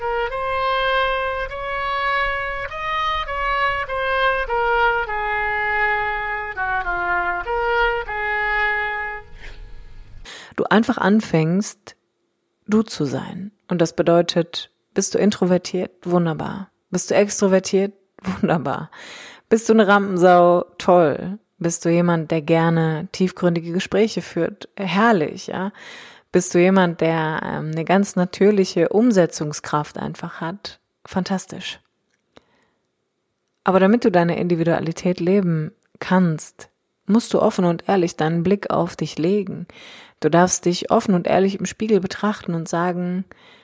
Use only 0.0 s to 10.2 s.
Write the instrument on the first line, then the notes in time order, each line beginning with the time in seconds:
oboe
0.00 A#4
0.30 C5
1.49 C#5
2.69 D#5
3.26 C#5
3.87 C5
4.47 A#4
5.07 G#4
6.56 F#4
6.84 F4
7.45 A#4
8.06 G#4